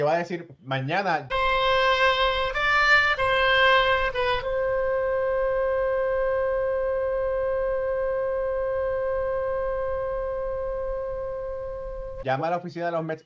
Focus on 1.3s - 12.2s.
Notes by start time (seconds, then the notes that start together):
1.30 C5
2.54 D5
3.18 C5
4.14 B4
4.42 C5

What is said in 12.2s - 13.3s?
llama a la oficina de los Mets